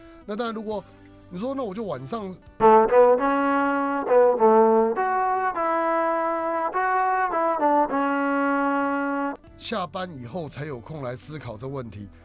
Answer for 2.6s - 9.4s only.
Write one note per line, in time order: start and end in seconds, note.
2.60 2.89 A3
2.89 3.18 B3
3.18 4.06 C#4
4.07 4.37 B3
4.37 4.96 A3
4.96 5.54 F#4
5.54 6.72 E4
6.73 7.31 F#4
7.31 7.59 E4
7.59 7.88 D4
7.89 9.36 C#4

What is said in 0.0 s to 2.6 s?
那当然，如果你说那我就晚上